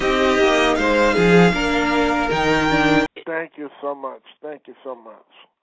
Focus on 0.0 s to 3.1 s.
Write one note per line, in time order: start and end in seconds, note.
0.00 0.38 C4
0.00 1.53 D#4
0.00 0.76 G4
0.00 0.75 D#5
0.38 0.76 A#3
0.75 1.15 G#3
0.75 1.13 C5
0.75 2.29 F5
1.13 1.52 F3
1.13 1.52 G#4
1.52 2.29 A#3
1.52 2.30 D4
1.52 3.06 A#4
2.30 3.06 D#3
2.30 2.69 D#4
2.30 3.06 G5
2.70 3.06 D4